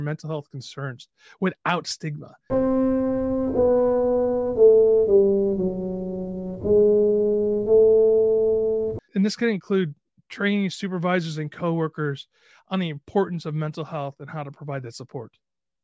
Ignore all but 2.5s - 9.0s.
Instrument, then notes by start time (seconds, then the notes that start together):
tuba
2.50 C4
3.54 B3
4.55 A3
5.07 G3
5.57 F#3
6.63 G#3
7.65 A3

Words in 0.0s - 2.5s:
mental health concerns without stigma.